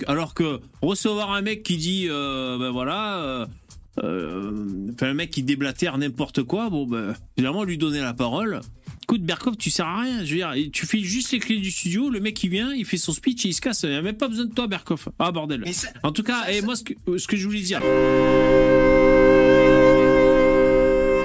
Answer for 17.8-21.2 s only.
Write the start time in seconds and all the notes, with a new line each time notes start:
17.80 C3 G3 D#4 C5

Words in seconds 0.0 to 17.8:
Alors que recevoir un mec qui dit, euh, ben voilà. Euh, enfin, un mec qui déblatère n'importe quoi, bon, ben, finalement, lui donner la parole, Écoute, Berkov, tu sers à rien. Je veux dire, tu files juste les clés du studio, le mec il vient, il fait son speech et il se casse. Il n'y a même pas besoin de toi, Berkov. Ah, bordel. en tout cas, et moi, ce que, ce que je voulais dire.